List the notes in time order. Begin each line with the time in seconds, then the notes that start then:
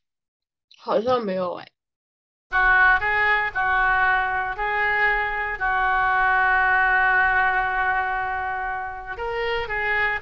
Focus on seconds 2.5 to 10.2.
2.51 F#4
3.00 G#4
3.54 F#4
4.56 G#4
5.58 F#4
9.17 A#4
9.68 G#4